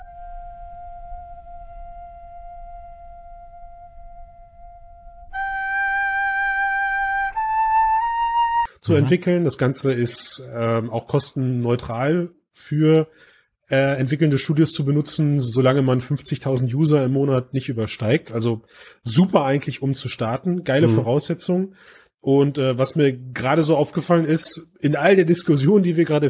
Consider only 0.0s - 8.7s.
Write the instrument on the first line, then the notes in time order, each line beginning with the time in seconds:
flute
0.00 F5
5.32 G5
7.34 A5
7.99 A#5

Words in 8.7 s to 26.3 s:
zu mhm. entwickeln. Das Ganze ist ähm, auch kostenneutral für äh, entwickelnde Studios zu benutzen, solange man 50.000 User im Monat nicht übersteigt. Also super eigentlich, um zu starten. Geile mhm. Voraussetzung. Und äh, was mir gerade so aufgefallen ist, in all der Diskussion, die wir gerade